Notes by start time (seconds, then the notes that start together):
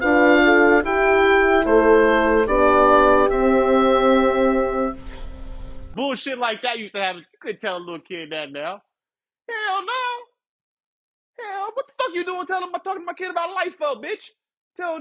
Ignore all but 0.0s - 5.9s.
0.00 D4 F4 B4 F5
0.44 A4
0.83 E4 G4 G5
1.64 A3 A4 C5
2.46 B3 D4 G4 D5
3.29 C4 E5